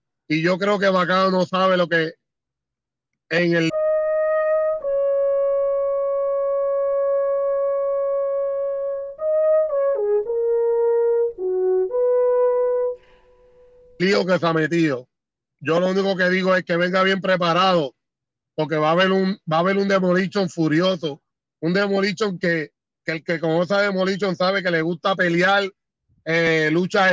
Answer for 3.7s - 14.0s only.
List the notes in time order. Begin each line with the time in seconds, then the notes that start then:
3.70 D#5
4.81 C#5
9.18 D#5
9.69 C#5
9.95 G#4
10.25 A#4
11.38 F#4
11.89 B4